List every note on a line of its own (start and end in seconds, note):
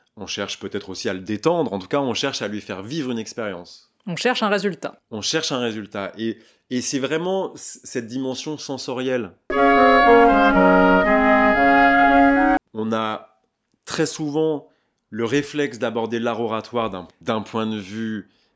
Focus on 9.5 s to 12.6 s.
9.50 9.75 C#4
9.50 10.01 G#4
9.50 10.27 C#5
9.50 10.51 F5
9.75 10.00 C4
10.02 10.30 A#3
10.02 11.03 C#4
10.27 10.54 G#3
10.27 10.53 C5
10.51 11.04 F#3
10.51 11.04 A#4
10.51 11.54 D#5
11.03 11.54 G#3
11.03 11.54 C4
11.03 12.57 G#4
11.54 12.06 C#3
11.54 12.31 C#4
11.54 12.31 F5
12.07 12.57 C#4
12.34 12.57 D#4
12.34 12.57 F#5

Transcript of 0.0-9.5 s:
on cherche peut-être aussi à le détendre, en tout cas, on cherche à lui faire vivre une expérience. On cherche un résultat. On cherche un résultat. Et, et c'est vraiment cette dimension sensorielle.